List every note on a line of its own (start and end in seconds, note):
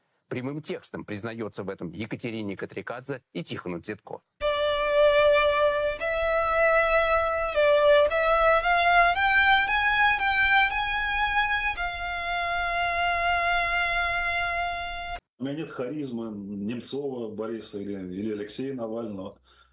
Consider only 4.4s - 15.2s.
4.41 5.99 D5
6.00 7.55 E5
7.55 8.07 D5
8.10 8.62 E5
8.62 9.15 F5
9.15 9.67 G5
9.67 10.19 G#5
10.19 10.70 G5
10.70 11.75 G#5
11.76 15.18 F5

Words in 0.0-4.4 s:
Прямым текстом признается в этом Екатерине Катрикадзе и Тихону Цветко.